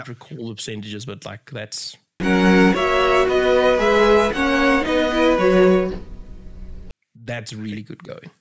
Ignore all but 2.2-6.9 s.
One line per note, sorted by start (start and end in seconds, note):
2.20 2.73 F#3
2.20 2.74 C#4
2.20 2.73 A#4
2.20 2.75 F#5
2.73 3.27 A#3
2.73 3.77 F#4
2.73 3.26 C#5
2.73 3.28 E5
3.28 3.78 B3
3.28 4.33 B4
3.28 3.79 D#5
3.77 4.30 G#3
3.77 4.30 G#4
3.77 4.32 E5
4.32 4.85 A#3
4.32 4.81 C#4
4.32 4.85 C#5
4.32 4.84 F#5
4.81 5.37 B3
4.81 5.07 D#4
4.81 5.90 B4
4.81 5.37 D#5
5.12 5.38 E4
5.37 5.90 F#3
5.37 5.91 F#4
5.37 5.90 C#5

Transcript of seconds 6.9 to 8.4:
that's really good going.